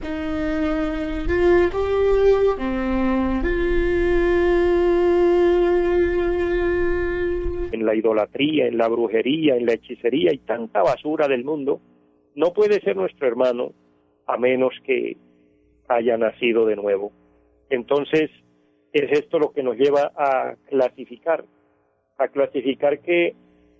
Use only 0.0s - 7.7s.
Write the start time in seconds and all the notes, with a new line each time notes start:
0.02 D#4
1.27 F4
1.72 G4
2.57 C4
3.43 F4